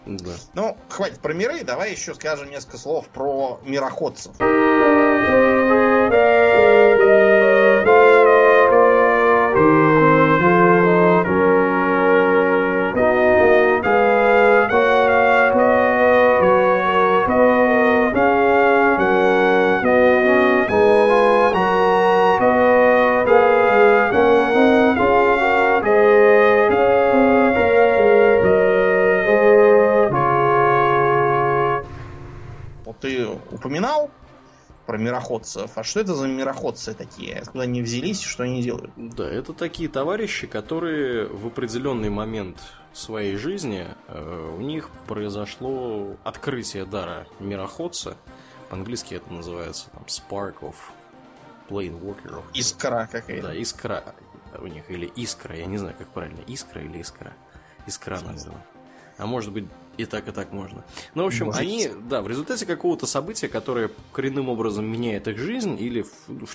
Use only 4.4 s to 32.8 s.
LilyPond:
<<
  \new Staff \with { instrumentName = "trumpet" } { \time 4/4 \tempo 4 = 70 dis''2 f''4 dis''4 | f''8 dis''8 d''4 c''2 | ais'2 dis''4 f''4 | fis''8 f''8 dis''4 cis''4 dis''4 |
f''4 fis''4 dis''4 gis''4 | ais''4 dis''4 f''4 fis''4 | f''4 dis''4 f''2 | dis''2 cis''2 | }
  \new Staff \with { instrumentName = "horn" } { \time 4/4 ais'4 c''4 d''4 dis''8 cis''8 | c''4. ais'4. a'4 | ais'2 fis'4 b'4 | cis''4. b'4 ais'8 b'8 ais'8 |
gis'4 ais'4 fis'4 b'4 | ais'4 b'2 ais'4 | gis'8 ais'8 c''4 cis''2~ | cis''4 c''4 gis'2 | }
  \new Staff \with { instrumentName = "trombone" } { \time 4/4 g'4. gis'8 ais'2 | f'2 g'8 c'8 f'8 dis'8 | cis'2 dis'4 gis'4 | fis'1 |
cis'2 b8 cis'8 dis'8 f'8 | fis'2 gis'4 cis'8 dis'8 | f'8 fis'8 gis'2 ais'4~ | ais'4 gis'4 f'2 | }
  \new Staff \with { instrumentName = "tuba" } { \time 4/4 dis'8 d'8 c'4 ais8 gis8 g4 | a4 ais4 dis4 f4 | fis2 b8 ais8 gis4 | ais4 b4 fis4 b4 |
cis'4 fis4 b4 gis4 | fis4 b4 ais8 gis8 ais8 c'8 | cis'4 gis4 cis'8 c'8 ais8 gis8 | fis4 gis4 cis2 | }
>>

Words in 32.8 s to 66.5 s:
Вот ты упоминал про мироходцев. А что это за мироходцы такие? Откуда они взялись, что они делают? Да, это такие товарищи, которые в определенный момент своей жизни э, у них произошло открытие дара мироходца. По-английски это называется там, Spark of Plane Walker. Искра какая-то. Да, искра у них, или искра, я не знаю, как правильно, искра или искра. Искра, наверное. А может быть, и так, и так можно. Ну, в общем, Может. они, да, в результате какого-то события, которое коренным образом меняет их жизнь, или, в, в